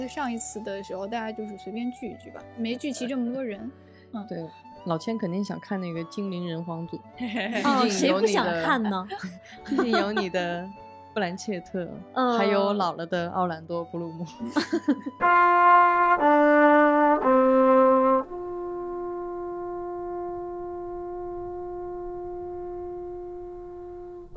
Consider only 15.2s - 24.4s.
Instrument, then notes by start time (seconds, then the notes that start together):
trombone
15.21 F4
16.19 D4
17.22 C4
18.23 F4